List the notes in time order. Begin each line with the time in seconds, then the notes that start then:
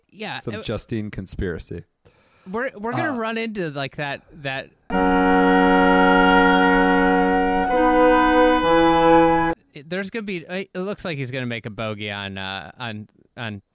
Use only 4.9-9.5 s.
4.90 F#3 C#4 A#4 F#5
7.68 B3 D#4 B4
8.61 E3 E4 G#5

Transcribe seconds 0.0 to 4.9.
Yeah, Some it- Justine conspiracy. we're we're gonna uh, run into like that that